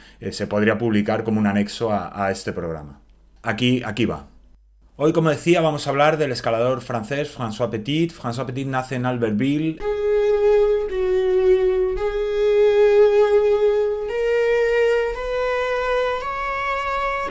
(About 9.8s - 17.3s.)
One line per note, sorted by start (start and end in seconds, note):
9.80 10.87 G#4
10.90 11.96 F#4
11.96 14.09 G#4
14.09 15.14 A#4
15.14 16.21 B4
16.21 17.28 C#5